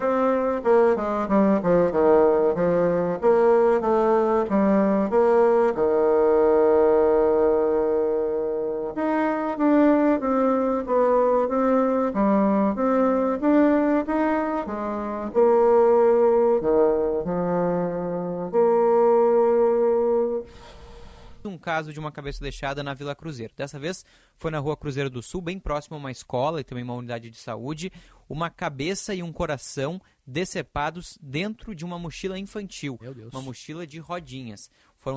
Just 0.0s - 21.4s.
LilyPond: \new Staff \with { instrumentName = "bassoon" } { \time 4/4 \tempo 4 = 94 c'4 ais8 gis8 g8 f8 dis4 | f4 ais4 a4 g4 | ais4 dis2.~ | dis2 dis'4 d'4 |
c'4 b4 c'4 g4 | c'4 d'4 dis'4 gis4 | ais2 dis4 f4~ | f4 ais2. | }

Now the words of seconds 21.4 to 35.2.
um caso de uma cabeça deixada na Vila Cruzeiro. Dessa vez foi na Rua Cruzeiro do Sul, bem próximo a uma escola e também uma unidade de saúde. Uma cabeça e um coração decepados dentro de uma mochila infantil, uma mochila de rodinhas. Foram